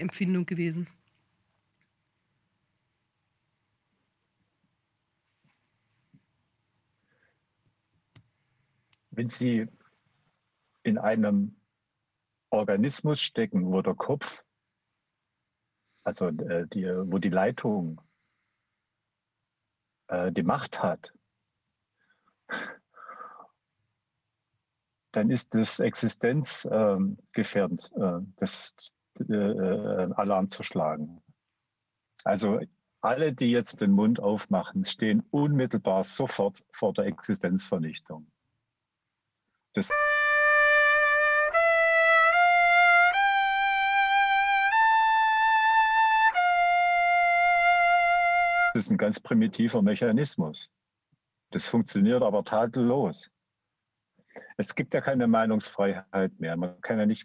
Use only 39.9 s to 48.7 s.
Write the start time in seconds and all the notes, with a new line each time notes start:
39.90 D5
41.53 E5
42.32 F5
43.13 G5
44.71 A5
46.34 F5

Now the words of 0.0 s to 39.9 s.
Empfindung gewesen? Wenn Sie in einem Organismus stecken, wo der Kopf, also äh, die, wo die Leitung äh, die Macht hat, dann ist das existenzgefährdend, äh, das äh, Alarm zu schlagen. Also alle, die jetzt den Mund aufmachen, stehen unmittelbar sofort vor der Existenzvernichtung. Das